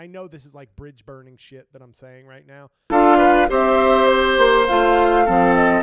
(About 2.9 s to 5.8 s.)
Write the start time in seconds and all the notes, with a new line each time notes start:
2.90 D4 F4 A4 F5
3.17 B4
3.48 C4 G4 C5 E5
4.06 C5
4.37 A#3
4.66 A3 F4 F5
5.25 F3 C4 A4
5.54 D#5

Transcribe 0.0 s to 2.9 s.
I know this is like bridge burning shit that I'm saying right now,